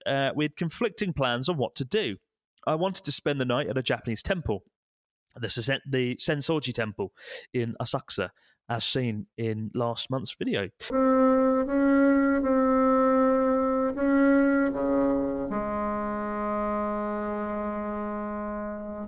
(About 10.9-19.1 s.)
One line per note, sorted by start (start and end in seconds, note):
10.90 11.66 C4
11.66 12.42 C#4
12.42 13.94 C4
13.94 14.70 C#4
14.73 15.48 C#3
15.49 19.07 G#3